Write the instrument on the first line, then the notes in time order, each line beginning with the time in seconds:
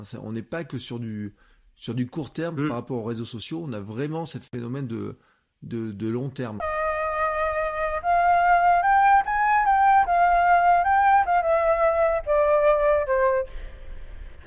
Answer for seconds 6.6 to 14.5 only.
flute
6.60 D#5
8.02 F5
8.82 G5
9.25 G#5
9.65 G5
10.06 F5
10.84 G5
11.25 F5
11.42 E5
12.25 D5
13.06 C5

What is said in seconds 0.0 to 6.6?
Ça- on n'est pas que sur du sur du court terme Mm. par rapport aux réseaux sociaux, on a vraiment cette phénomène de de, de long terme.